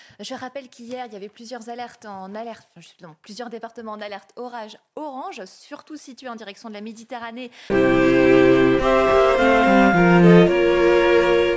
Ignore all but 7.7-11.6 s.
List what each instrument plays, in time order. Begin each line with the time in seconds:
7.70 cello C3, viola E4, violin G4, clarinet C5
8.78 cello C4, viola G4, violin C5, clarinet E5
9.11 cello A#3
9.36 cello A3, viola C4, clarinet F5
9.66 cello G3
9.92 cello F3, viola F4, violin A#4
10.22 violin A4, clarinet D#5
10.47 cello A#3, violin A#4, clarinet C#5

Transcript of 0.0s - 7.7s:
Je rappelle qu'hier, il y avait plusieurs alertes en alerte, plusieurs départements en alerte orage orange, surtout situés en direction de la Méditerranée,